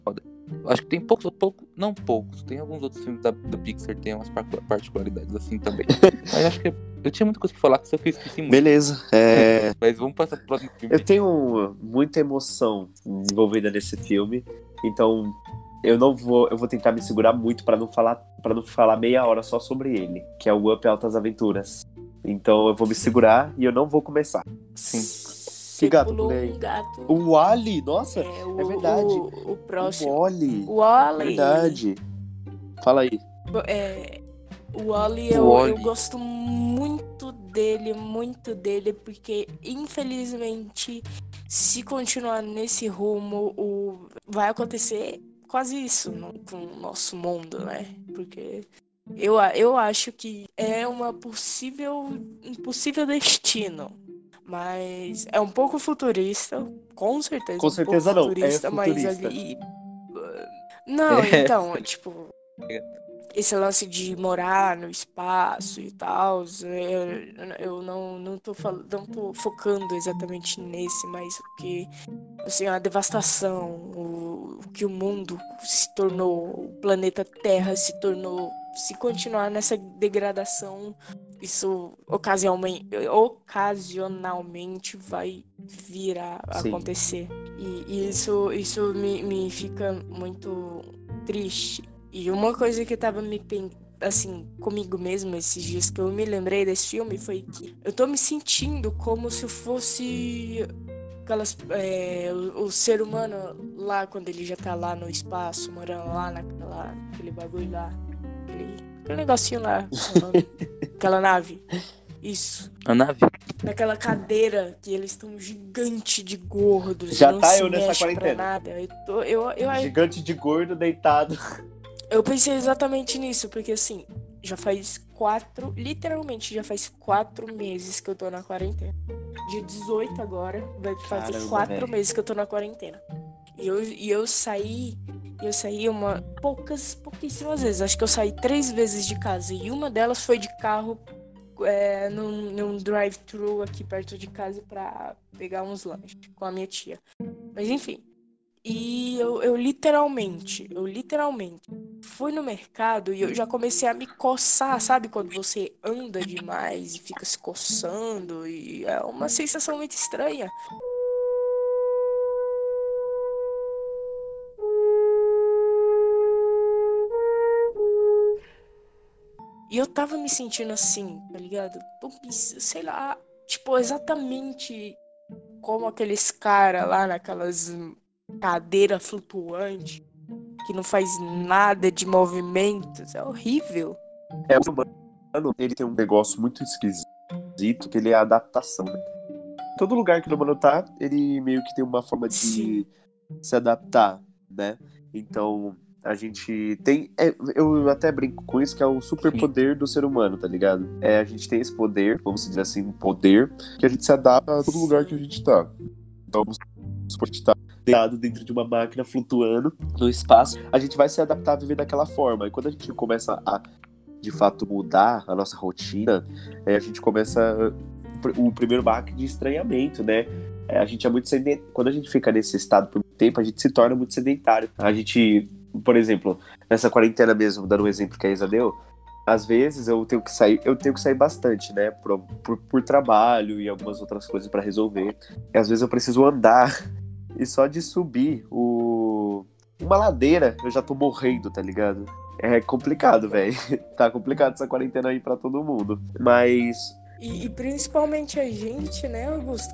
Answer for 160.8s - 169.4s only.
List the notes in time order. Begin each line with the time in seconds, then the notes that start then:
160.80 B4
164.58 G#4
167.10 A#4
167.75 G#4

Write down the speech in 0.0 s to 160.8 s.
Eu acho que tem poucos, pouco, não poucos, tem alguns outros filmes da, da Pixar que tem umas par- particularidades assim também. Mas acho que eu tinha muita coisa que falar, só que eu esqueci muito. Beleza. É, Mas vamos passar pro próximo filme. eu tenho muita emoção envolvida nesse filme, então eu não vou, eu vou tentar me segurar muito pra não falar, para não falar meia hora só sobre ele, que é o Up Altas Aventuras. Então eu vou me segurar e eu não vou começar. Sim. Você gato pulou pulei? um gato. O Wally, nossa, É, o, é verdade. O, o próximo. o Wally. O Wally. Verdade. Fala aí. É, o Wally, O eu, Wally. eu gosto muito dele, muito dele, porque infelizmente, se continuar nesse rumo, o, vai acontecer quase isso no, com o nosso mundo, né? Porque eu, a- eu acho que é uma possível, um possível destino. Mas é um pouco futurista, com certeza. Com um certeza pouco não, é futurista, mas futurista. ali. Não, É. então, tipo. Esse lance de morar no espaço e tal, eu, eu não, não, tô falando, não tô focando exatamente nesse, mas o que, assim, a devastação, o, o que o mundo se tornou, o planeta Terra se tornou, se continuar nessa degradação, isso ocasionalmente, ocasionalmente vai vir a Sim. acontecer. E, e, isso, isso me, me fica muito triste e uma coisa que tava me assim, comigo mesmo esses dias que eu me lembrei desse filme foi que eu tô me sentindo como se eu fosse aquelas é, o, o, ser humano lá quando ele já tá lá no espaço, morando lá naquela aquele bagulho lá, aquele, aquele negocinho lá, aquela nave. Isso. A nave? Naquela cadeira que eles estão gigante de gordos. Já tá eu nessa quarentena. Nada. Eu tô, eu, eu, gigante de gordo deitado. Eu pensei exatamente nisso, porque assim, já faz quatro, literalmente já faz quatro meses que eu tô na quarentena. Dia 18 agora, vai fazer Caramba, quatro véio. meses que eu tô na quarentena. E eu, e eu saí, eu saí uma poucas, pouquíssimas vezes. Acho que eu saí três vezes de casa e uma delas foi de carro é, num, num drive-thru aqui perto de casa para pegar uns lanches com a minha tia. Mas enfim, e eu, eu literalmente, eu literalmente fui no mercado e eu já comecei a me coçar, sabe? Quando você anda demais e fica se coçando, e é uma sensação muito estranha.